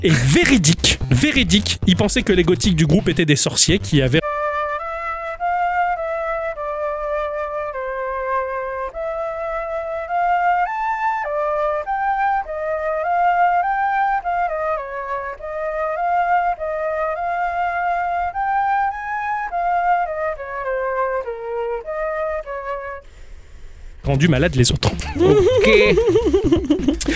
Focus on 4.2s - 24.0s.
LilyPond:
\new Staff \with { instrumentName = "flute" } { \time 4/4 \tempo 4 = 102 d''4 e''4 f''4 e''4 | d''2 c''2 | e''2 f''4 a''4 | d''4 g''4 dis''4 f''4 |
g''4 f''8 dis''8 cis''4 dis''4 | f''4 dis''4 f''2 | g''4 gis''4 f''4 dis''8 cis''8 | c''4 ais'4 dis''4 cis''4 | }